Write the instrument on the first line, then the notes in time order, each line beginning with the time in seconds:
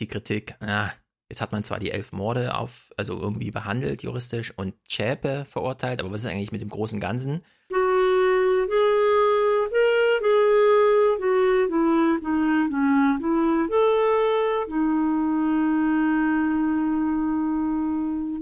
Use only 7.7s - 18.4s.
clarinet
7.70 F#4
8.67 G#4
9.70 A#4
10.20 G#4
11.18 F#4
11.68 E4
12.21 D#4
12.69 C#4
13.19 E4
13.69 A4
14.67 D#4